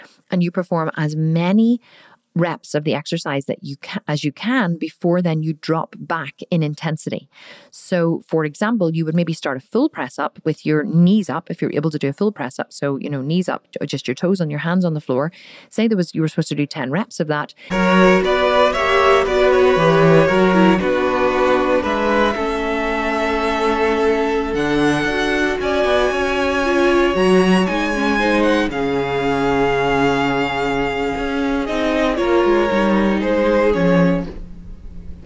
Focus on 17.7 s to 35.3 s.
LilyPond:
<<
  \new Staff \with { instrumentName = "violin" } { \time 4/4 \tempo 4 = 116 cis''4 d''4 e''4 d''8 cis''8~ | cis''2 b'2 | e''1~ | e''4~ e''16 fis''2 gis''8.~ |
gis''2~ gis''16 ais''4 gis''8.~ | gis''8. fis''8 f''2~ f''8.~ | f''2. dis''4 | cis''2 c''4 cis''4 | }
  \new Staff \with { instrumentName = "violin" } { \time 4/4 ais'4 b'4 cis''4 b'4~ | b'4 ais'4 fis'2 | b'4 a'2.~ | a'2.~ a'16 d''8.~ |
d''16 cis''2.~ cis''8.~ | cis''16 c''4 gis'2~ gis'8.~ | gis'1 | ais'2 gis'2 | }
  \new Staff \with { instrumentName = "viola" } { \time 4/4 fis'2 g'4 fis'4 | g'4 fis'8 e'8 d'2~ | d'4 cis'2.~ | cis'4~ cis'16 d'4 fis'4.~ fis'16~ |
fis'4~ fis'16 f'4 fis'4 dis'8 cis'16~ | cis'16 dis'4 cis'2~ cis'8.~ | cis'2. dis'4 | f'4 dis'2 cis'4 | }
  \new Staff \with { instrumentName = "cello" } { \time 4/4 fis4 b4 ais4 b4 | e4 fis4 b2 | gis4 a2.~ | a4~ a16 d4 d'4 cis'8 b16~ |
b16 cis'2 fis4 gis8.~ | gis4~ gis16 cis2~ cis8.~ | cis2 cis'4 c'4 | ais8 gis8 g4 gis4 f4 | }
>>